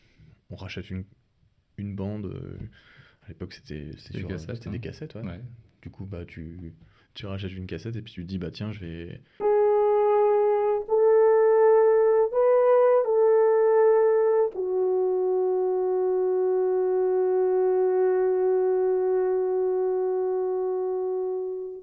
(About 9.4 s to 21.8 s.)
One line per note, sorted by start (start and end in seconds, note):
9.40 10.85 G#4
10.88 12.31 A4
12.31 13.05 B4
13.05 14.51 A4
14.54 21.83 F#4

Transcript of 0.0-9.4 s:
on rachète une, une bande. À l'époque, c'était Des cassettes, c'était hein. des cassettes. Ouais. Ouais. Du coup, bah, tu, tu rachètes une cassette et puis tu te dis, bah tiens, je vais,